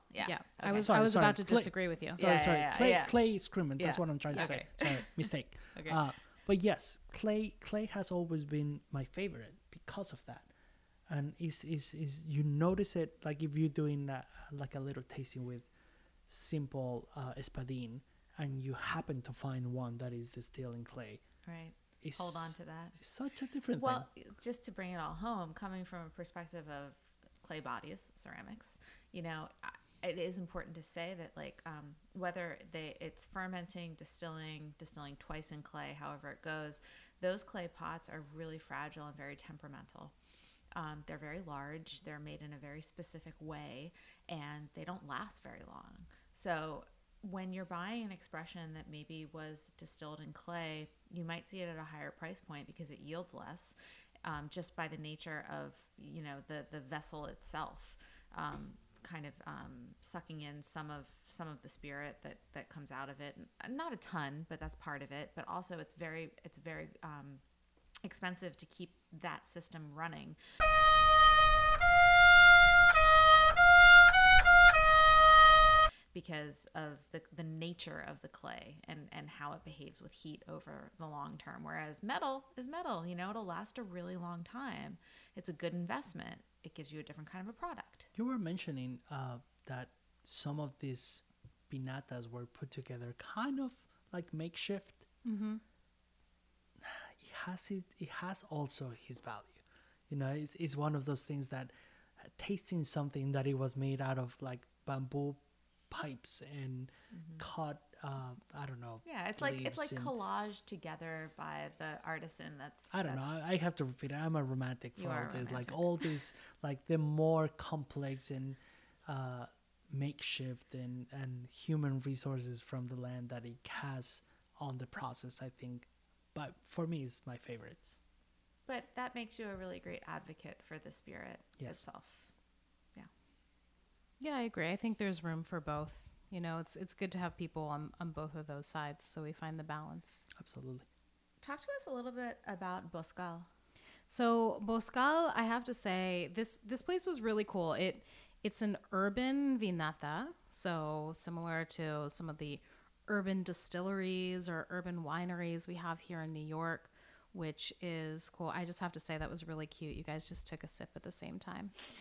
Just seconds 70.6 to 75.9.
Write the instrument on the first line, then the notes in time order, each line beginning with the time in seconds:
oboe
70.60 D#5
71.80 F5
72.93 D#5
73.55 F5
74.12 F#5
74.44 F5
74.72 D#5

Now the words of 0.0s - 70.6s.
Yeah. yeah i was Sorry, i was sorry. about to Clay- disagree with you sorry Yeah, sorry yeah, clay yeah. clay is cream that's Yeah. what i'm trying to Okay. say sorry mistake Okay. uh, but yes clay clay has always been my favorite because of that and is is is you notice it like if you're doing uh like a little tasting with simple uh, espadin and you happen to find one that is distilled in clay Right. It's Hold on to that. such a different Well, thing Well, just to bring it all home, coming from a perspective of clay bodies, ceramics, you know, it is important to say that like um, whether they it's fermenting, distilling, distilling twice in clay, however it goes, those clay pots are really fragile and very temperamental. Um, they're very large. They're made in a very specific way, and they don't last very long. So when you're buying an expression that maybe was distilled in clay, you might see it at a higher price point because it yields less, um, just by the nature of you know the the vessel itself, um, kind of um, sucking in some of some of the spirit that that comes out of it. Not a ton, but that's part of it. But also, it's very it's very um, expensive to keep that system running